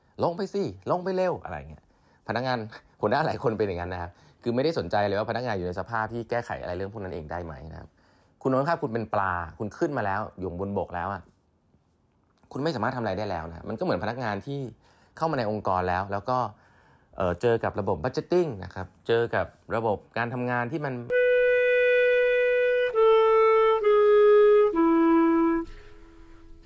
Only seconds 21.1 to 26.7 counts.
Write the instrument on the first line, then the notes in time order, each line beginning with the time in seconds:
clarinet
21.10 B4
22.93 A4
23.81 G#4
24.72 E4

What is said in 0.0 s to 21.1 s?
ลงไปสิลงไปเร็วอะไรเงี้ยพนักงานหัวหน้าหลายคนเป็นอย่างนั้นนะครับคือไม่ได้สนใจเลยว่าพนักงานอยู่ในสภาพที่แก้ไขอะไรเรื่องพวกนั้นเองได้ไหมนะครับคุณนึกภาพคุณเป็นปลา คุณขึ้นมาแล้วอยู่บนบกแล้วอะคุณไม่สามารถทำอะไรได้แล้วนะมันก็เหมือนพนักงานที่เข้ามาในองค์กรแล้ว แล้วก็เจอกับระบบบัจจิ่งนะครับ เจอกับระบบการทำงานที่มัน